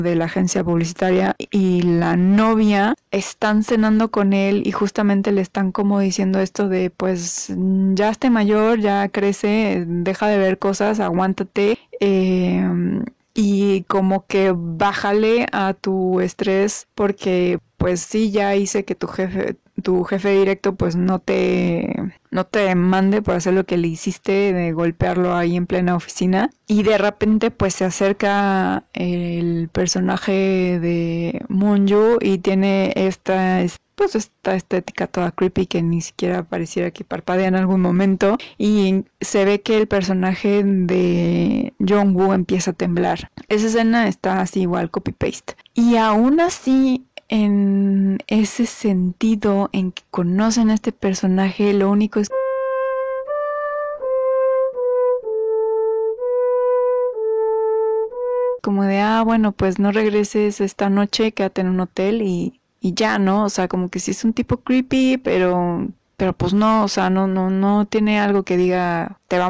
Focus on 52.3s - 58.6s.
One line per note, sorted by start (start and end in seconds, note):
52.30 53.26 C5
53.26 53.98 D5
54.00 54.73 C5
54.73 55.22 B4
55.23 56.17 A4
56.17 57.13 B4
57.13 58.10 A4
58.10 58.59 B4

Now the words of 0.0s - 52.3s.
de la agencia publicitaria y la novia están cenando con él y justamente le están como diciendo esto de pues ya esté mayor, ya crece, deja de ver cosas, aguántate. Eh, y como que bájale a tu estrés porque pues sí ya hice que tu jefe tu jefe directo pues no te no te mande por hacer lo que le hiciste de golpearlo ahí en plena oficina. Y de repente pues se acerca el personaje de Monju y tiene esta pues esta estética toda creepy que ni siquiera pareciera que parpadea en algún momento y se ve que el personaje de Jong-woo empieza a temblar. Esa escena está así igual copy paste. Y aún así en ese sentido en que conocen a este personaje, lo único es